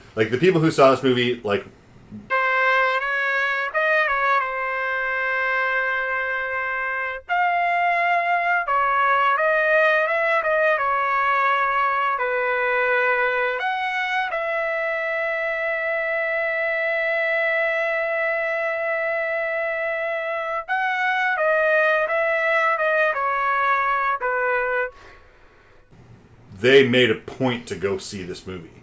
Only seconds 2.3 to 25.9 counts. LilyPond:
\new Staff \with { instrumentName = "trumpet" } { \time 4/4 \tempo 4 = 85 c''4 cis''4 dis''8 cis''8 c''4~ | c''2. f''4~ | f''4 cis''4 dis''4 e''8 dis''8 | cis''2 b'2 |
fis''4 e''2.~ | e''1~ | e''2 fis''4 dis''4 | e''4 dis''8 cis''4. b'4 | }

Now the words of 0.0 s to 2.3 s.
Like the people who saw this movie, like